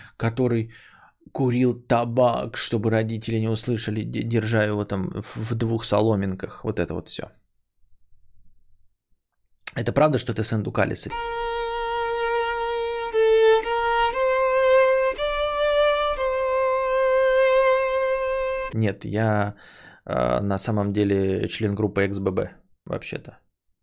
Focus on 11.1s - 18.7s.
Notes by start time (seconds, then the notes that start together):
11.10 A#4
13.12 A4
13.63 A#4
14.13 C5
15.17 D5
16.17 C5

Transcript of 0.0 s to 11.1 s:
который курил табак, чтобы родители не услышали, держа его там в двух соломинках. Вот это вот все. Это правда, что ты сын Дукалиса?